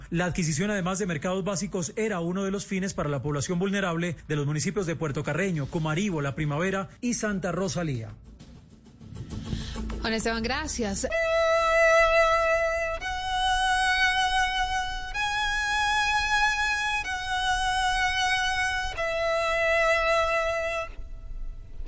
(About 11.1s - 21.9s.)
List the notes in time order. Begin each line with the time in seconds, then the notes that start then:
11.10 E5
13.00 F#5
15.13 G#5
17.04 F#5
18.97 E5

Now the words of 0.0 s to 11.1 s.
La adquisición, además de mercados básicos, era uno de los fines para la población vulnerable de los municipios de Puerto Carreño, Comaribo, La Primavera y Santa Rosalía. Bueno, Esteban, gracias.